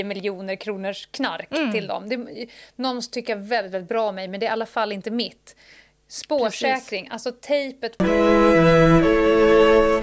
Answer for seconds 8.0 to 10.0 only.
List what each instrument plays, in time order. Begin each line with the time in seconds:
8.00 cello G#3, viola E4, violin B4
8.06 violin E5
8.55 cello E3
9.01 cello A3, violin A4 C#5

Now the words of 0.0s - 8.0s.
miljoner kronors knark mm. till dem. Det, någon tycker väldigt, väldigt bra om mig, men det är i alla fall inte mitt. Spårsäkring, Precis. alltså tejpet